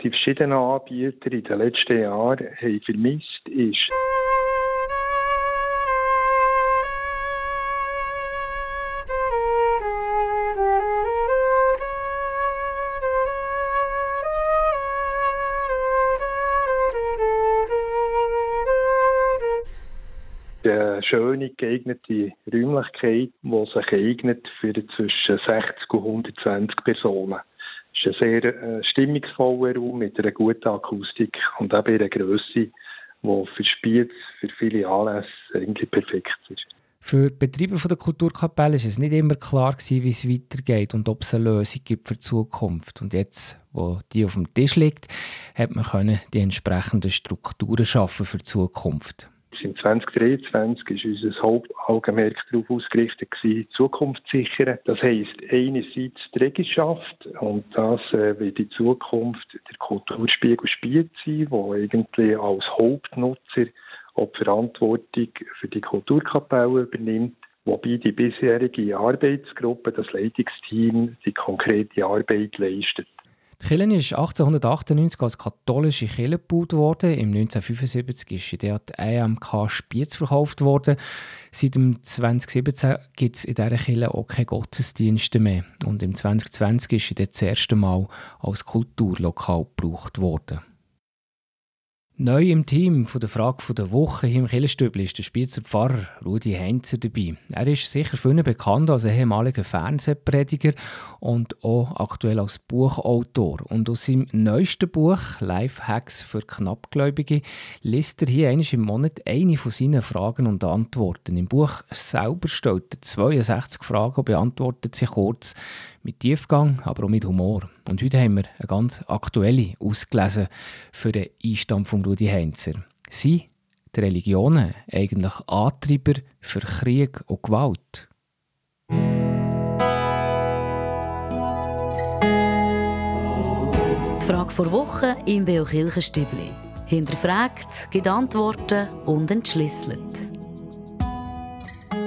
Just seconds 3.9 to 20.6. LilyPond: \new Staff \with { instrumentName = "flute" } { \time 4/4 \tempo 4 = 122 c''2 cis''2 | c''2 cis''2~ | cis''2~ cis''8 c''8 ais'4 | gis'4. g'8 gis'8 ais'8 c''4 |
cis''2~ cis''8 c''8 cis''4~ | cis''4 dis''4 cis''2 | c''4 cis''4 c''8 ais'8 a'4 | ais'2 c''4. ais'8 | }